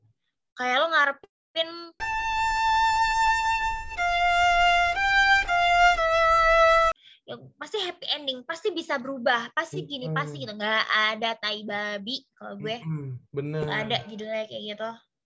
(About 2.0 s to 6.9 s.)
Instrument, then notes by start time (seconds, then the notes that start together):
violin
2.00 A5
3.97 F5
4.95 G5
5.47 F5
5.97 E5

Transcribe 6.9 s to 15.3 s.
ya pasti happy ending pasti bisa berubah pasti gini Mm-mm. pasti gitu nggak ada tai babi kalau gue Mm-mm, benar. nggak ada judulnya kayak gitu